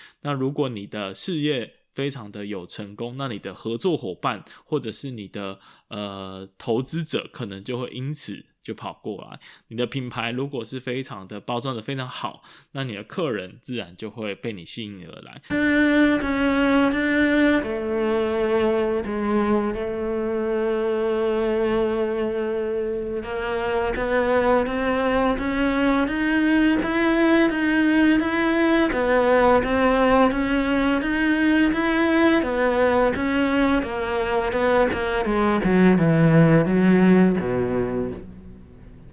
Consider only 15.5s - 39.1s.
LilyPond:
\new Staff \with { instrumentName = "cello" } { \time 4/4 \tempo 4 = 85 d'4 cis'4 d'4 a4~ | a4 gis4 a2~ | a2. ais4 | b4 c'4 cis'4 dis'4 |
e'4 dis'4 e'4 b4 | c'4 cis'4 dis'4 e'4 | b4 cis'4 ais4 b8 ais8 | gis8 fis8 e4 fis4 b,4 | }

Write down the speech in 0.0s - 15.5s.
那如果你的事业非常的有成功，那你的合作伙伴或者是你的呃投资者可能就会因此就跑过来。你的品牌如果是非常的包装的非常好，那你的客人自然就会被你吸引而来。